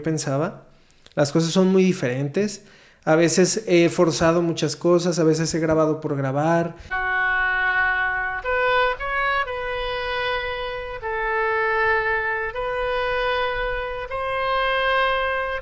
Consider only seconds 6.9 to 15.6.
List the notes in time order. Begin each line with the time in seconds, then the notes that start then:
6.90 F#4
8.44 B4
8.99 C#5
9.46 B4
11.02 A4
12.54 B4
14.09 C5